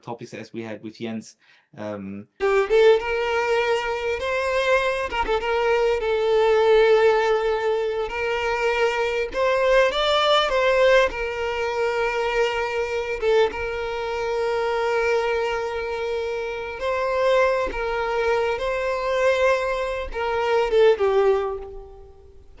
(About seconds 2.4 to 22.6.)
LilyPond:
\new Staff \with { instrumentName = "violin" } { \time 4/4 \tempo 4 = 100 g'8 a'8 ais'2 c''4~ | c''8 ais'16 a'16 ais'4 a'2~ | a'4. ais'2 c''8~ | c''8 d''4 c''4 ais'4.~ |
ais'2 a'8 ais'4.~ | ais'1 | c''4. ais'4. c''4~ | c''4. ais'4 a'8 g'4 | }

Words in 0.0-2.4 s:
topics as we had with Jens. Um,